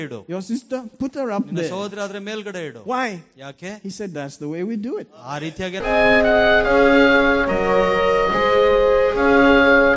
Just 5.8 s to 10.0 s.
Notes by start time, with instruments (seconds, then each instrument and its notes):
5.80 double bass C4, viola G#4, horn D#5, oboe G#5
6.23 oboe F#5
6.64 double bass C#4, horn C#5, oboe F5
7.47 double bass F#3, viola A#4, oboe D#5
8.31 double bass G#3, viola G#4, horn C5
9.14 double bass C#4, horn C#5, oboe F5